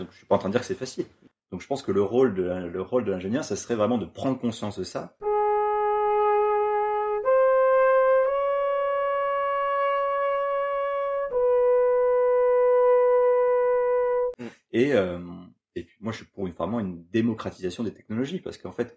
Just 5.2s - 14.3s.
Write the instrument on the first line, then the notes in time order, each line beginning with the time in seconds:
horn
5.21 G#4
7.23 C5
8.25 C#5
11.31 B4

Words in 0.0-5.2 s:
Donc, je suis pas en train de dire que c'est facile. Donc, je pense que le rôle de le rôle de l'ingénieur, ça serait vraiment de prendre conscience de ça.